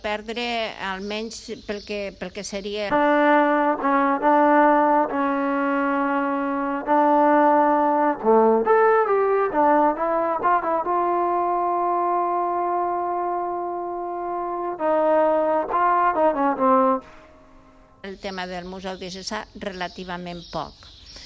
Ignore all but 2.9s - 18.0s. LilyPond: \new Staff \with { instrumentName = "trombone" } { \time 4/4 \tempo 4 = 136 d'2 cis'4 d'4~ | d'4 cis'2.~ | cis'4 d'2. | a4 a'4 g'4 d'4 |
e'4 f'8 e'8 f'2~ | f'1~ | f'2. dis'4~ | dis'4 f'4 dis'8 cis'8 c'4 | }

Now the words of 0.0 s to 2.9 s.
perdre, almenys pel que, pel que seria